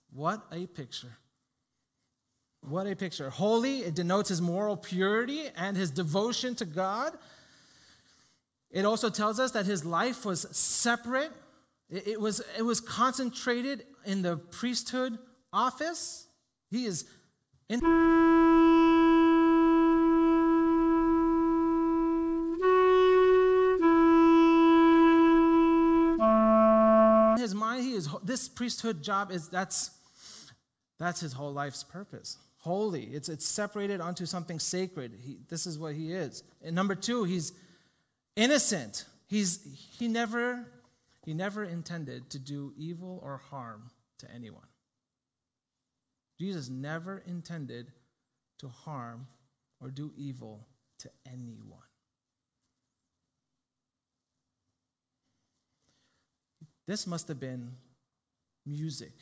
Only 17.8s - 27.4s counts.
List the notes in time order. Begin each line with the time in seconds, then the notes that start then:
17.81 E4
22.59 F#4
23.78 E4
26.18 A3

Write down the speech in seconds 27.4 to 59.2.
his mind, he is, this priesthood job is, that's, that's his whole life's purpose holy. It's, it's separated onto something sacred. He, this is what he is. And number two, he's innocent. He's, he, never, he never intended to do evil or harm to anyone. Jesus never intended to harm or do evil to anyone. This must have been music